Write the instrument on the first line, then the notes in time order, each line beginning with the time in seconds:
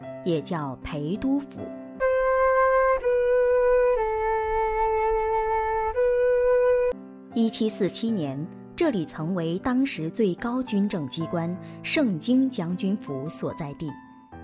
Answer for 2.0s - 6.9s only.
flute
2.00 C5
3.01 B4
3.96 A4
5.93 B4